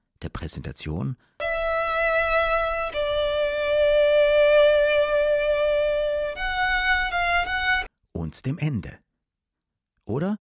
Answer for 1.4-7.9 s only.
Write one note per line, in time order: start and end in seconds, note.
1.40 2.92 E5
2.93 6.35 D5
6.35 7.11 F#5
7.11 7.46 F5
7.46 7.83 F#5